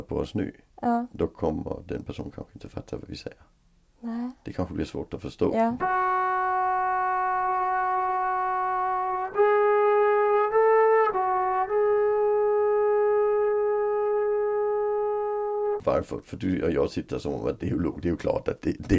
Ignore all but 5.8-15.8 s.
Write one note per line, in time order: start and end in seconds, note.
5.80 9.32 F#4
9.35 10.51 G#4
10.51 11.09 A4
11.13 11.68 F#4
11.68 15.80 G#4